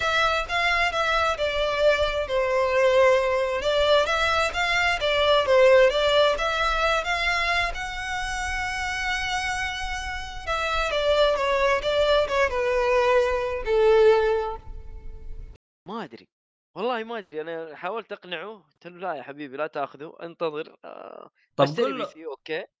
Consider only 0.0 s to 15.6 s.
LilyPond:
\new Staff \with { instrumentName = "violin" } { \time 4/4 \tempo 4 = 132 e''4 f''4 e''4 d''4~ | d''4 c''2. | d''4 e''4 f''4 d''4 | c''4 d''4 e''4. f''8~ |
f''4 fis''2.~ | fis''2. e''4 | d''4 cis''4 d''4 cis''8 b'8~ | b'2 a'2 | }